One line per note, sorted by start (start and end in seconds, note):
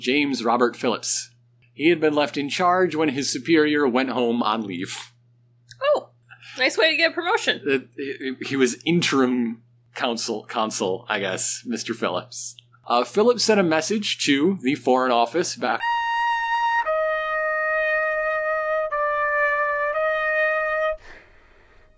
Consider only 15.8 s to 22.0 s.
15.80 16.83 A#5
16.85 18.90 D#5
18.90 19.93 D5
19.93 20.97 D#5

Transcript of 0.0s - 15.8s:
James Robert Phillips. He had been left in charge when his superior went home on leave. oh, nice way to get a promotion. Uh, He was interim consul, consul, I guess, Mr. Phillips. Uh, Phillips sent a message to the Foreign Office back